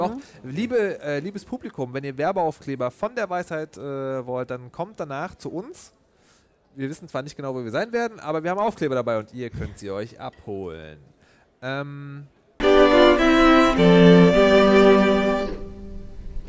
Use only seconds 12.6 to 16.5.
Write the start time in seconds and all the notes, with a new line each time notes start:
12.60 B3 D4 G4 D5
12.92 F4
13.17 C4 E4 E5
13.76 F3 A4 D5
14.32 G3 B3 G4